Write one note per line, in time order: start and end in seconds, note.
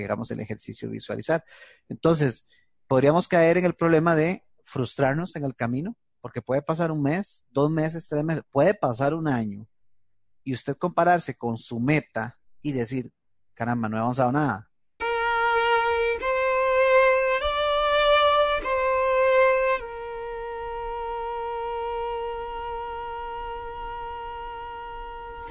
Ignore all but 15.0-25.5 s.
15.00 16.18 A#4
16.21 17.40 C5
17.40 18.60 D5
18.63 19.79 C5
19.79 25.49 A#4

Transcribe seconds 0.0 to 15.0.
hagamos el ejercicio visualizar. Entonces, podríamos caer en el problema de frustrarnos en el camino, porque puede pasar un mes, dos meses, tres meses, puede pasar un año, y usted compararse con su meta y decir, caramba, no he avanzado nada,